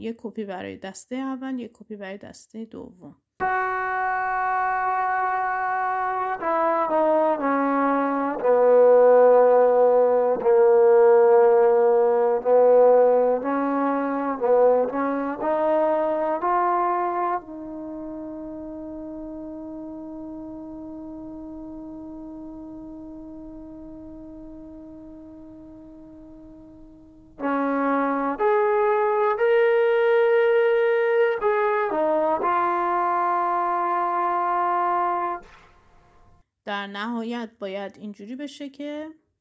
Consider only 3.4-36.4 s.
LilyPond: \new Staff \with { instrumentName = "trombone" } { \time 4/4 \tempo 4 = 60 fis'2. e'8 dis'8 | cis'4 b2 ais4~ | ais4 b4 cis'4 b8 cis'8 | dis'4 f'4 dis'2~ |
dis'1~ | dis'1 | cis'4 gis'4 ais'2 | gis'8 dis'8 f'2. | }